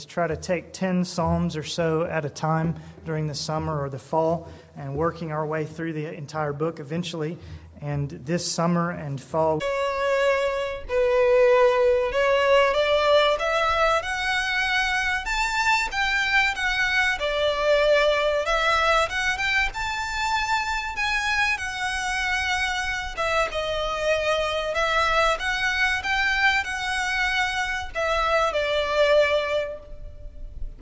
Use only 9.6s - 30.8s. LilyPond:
\new Staff \with { instrumentName = "violin" } { \time 4/4 \tempo 4 = 95 cis''2 b'2 | cis''4 d''4 e''4 fis''4~ | fis''4 a''4 g''4 fis''4 | d''2 e''4 fis''8 g''8 |
a''2 gis''4 fis''4~ | fis''4. e''8 dis''2 | e''4 fis''4 g''4 fis''4~ | fis''4 e''4 d''2 | }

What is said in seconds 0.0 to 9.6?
try to take 10 Psalms or so at a time during the summer or the fall and working our way through the entire book eventually. And this summer and fall,